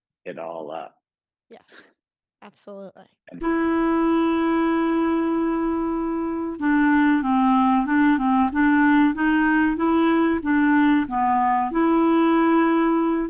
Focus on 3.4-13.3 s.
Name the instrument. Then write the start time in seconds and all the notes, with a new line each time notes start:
clarinet
3.41 E4
6.59 D4
7.22 C4
7.86 D4
8.18 C4
8.52 D4
9.14 D#4
9.76 E4
10.42 D4
11.07 B3
11.71 E4